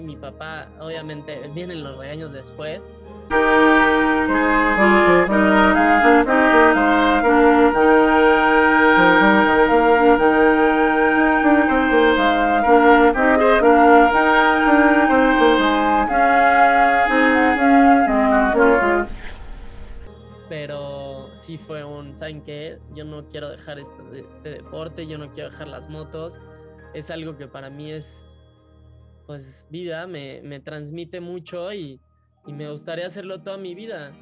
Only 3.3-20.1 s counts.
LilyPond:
<<
  \new Staff \with { instrumentName = "flute" } { \time 4/4 \tempo 4 = 122 ais'2 c''4 d''4 | dis''4 f''4 dis''4 f''4~ | f''4 g''2.~ | g''4 f''4 g''2~ |
g''2 f''2 | dis''4 f''4 g''2~ | g''4 gis''4 f''2 | gis''8 fis''8 f''4 dis''4 cis''4 | }
  \new Staff \with { instrumentName = "oboe" } { \time 4/4 g'2 gis'2 | ais'4 gis'4 g'4 c''4 | ais'1~ | ais'1~ |
ais'4 c''2 ais'4 | g'8 c''8 ais'2. | c''2 gis'2~ | gis'2~ gis'8 fis'8 f'4 | }
  \new Staff \with { instrumentName = "clarinet" } { \time 4/4 dis'2. f'4 | dis'4. d'8 dis'2 | d'4 dis'2.~ | dis'4. d'8 dis'2~ |
dis'2. d'4 | dis'8 gis'8 d'4 dis'2~ | dis'2 cis'2 | dis'4 cis'4 c'4 cis'8 f'8 | }
  \new Staff \with { instrumentName = "bassoon" } { \time 4/4 dis2 gis4 g8 f8 | g4 gis8 ais8 c'8 ais8 gis4 | ais4 dis2~ dis8 f8 | g8 dis8 ais4 dis2 |
dis'8 d'8 c'8 ais8 gis4 ais4 | c'4 ais4 dis'4 d'4 | c'8 ais8 gis4 cis'2 | c'4 cis'4 gis4 ais8 gis8 | }
>>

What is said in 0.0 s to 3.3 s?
Mi papá, obviamente, vienen los regaños después,